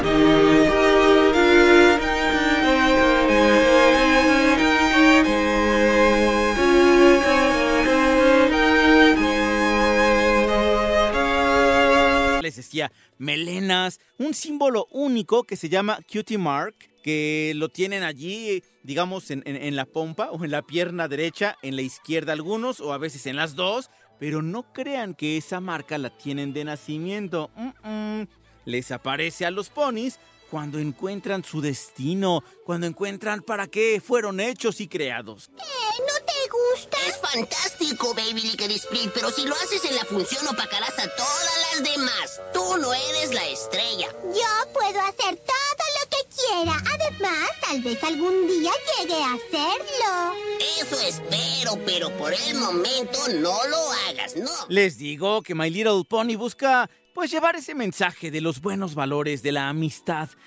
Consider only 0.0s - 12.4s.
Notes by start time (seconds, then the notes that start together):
0.00 D#3 D#4 G4 D#5
0.67 D#4 G4 A#4
1.33 D4 F4 F5
1.96 D#4 G5
2.32 D4
2.63 C4 C5
2.99 A#3
3.28 G#3 G#5
3.61 A#3
3.95 C4
4.27 C#4
4.57 D#4 A#4 G5
4.92 C#5
5.23 G#3 C5 G#5
6.55 C#4 F4 C#5
7.20 C4 D#4
7.51 A#3
7.85 C4 C5
8.18 C#4
8.48 D#4 A#4 G5
9.16 G#3 C5 G#5
10.47 G#4 D#5
11.12 C#4 C#5 F5